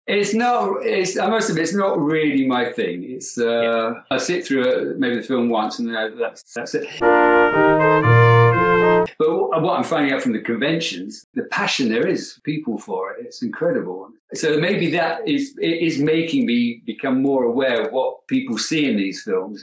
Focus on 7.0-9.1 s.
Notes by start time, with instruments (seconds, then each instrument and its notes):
7.00 tuba A#3, trombone D4, horn F4, trumpet A#4
7.52 tuba D#3, trombone D#4, horn G4
7.78 horn A4, trumpet C5
8.02 tuba A#2, trombone F4, horn A#4, trumpet D5
8.51 tuba F3, horn A4, trumpet C5
8.81 trombone D#4